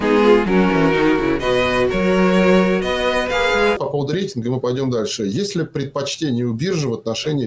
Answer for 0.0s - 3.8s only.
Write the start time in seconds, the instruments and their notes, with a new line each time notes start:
0.00 cello G#3, viola B3, violin D#4 G#4
0.22 violin F4
0.45 cello F#3, viola C#4, violin F#4 A#4
0.73 cello E3
0.92 cello D#3, viola D#4
1.18 cello C#3, viola E4
1.39 cello B2, viola F#4, violin B4 D#5
1.88 cello F#3, violin A#4 C#5
2.81 cello B3, violin B4 D#5
3.29 cello A#3, viola G#4, violin F5
3.53 cello G#3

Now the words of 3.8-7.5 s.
по поводу рейтинга, мы пойдем дальше. Есть ли предпочтение у биржи в отношении